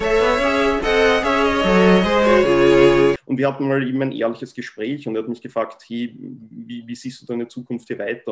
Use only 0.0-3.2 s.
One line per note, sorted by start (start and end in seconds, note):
0.00 0.19 A3
0.00 0.40 A4
0.00 0.81 C#5
0.00 0.83 E5
0.19 0.38 B3
0.38 0.79 C#4
0.38 0.82 G#4
0.82 1.23 C4
0.82 1.20 A4
0.82 1.23 D#5
0.82 1.23 F#5
1.20 1.63 C#4
1.20 1.61 G#4
1.20 2.04 C#5
1.20 1.43 E5
1.43 2.25 D#5
1.63 2.03 F#3
1.63 2.03 A4
2.03 2.43 G#3
2.03 2.24 G#4
2.03 2.43 C5
2.25 2.44 F#4
2.25 3.16 C#5
2.43 3.15 C#3
2.43 3.16 F4
2.43 3.14 G#4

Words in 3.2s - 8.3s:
Und wir hatten mal eben ein ehrliches Gespräch und er hat mich gefragt, hey, wie, wie siehst du deine Zukunft hier weiter?